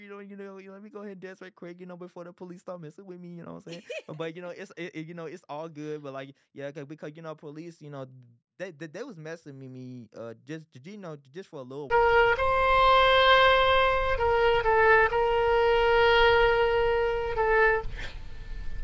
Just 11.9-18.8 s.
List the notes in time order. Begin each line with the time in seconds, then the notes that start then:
11.90 A#4
12.37 C5
14.18 A#4
14.64 A4
15.11 A#4
17.36 A4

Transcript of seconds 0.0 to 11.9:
You know, you know, let me go ahead and dance right quick. You know, before the police start messing with me. You know what I'm saying? but you know, it's it, it- you know, it's all good. But like, yeah, 'cause- because you know, police, you know, they they, they was messing with me, uh, just you know, just for a little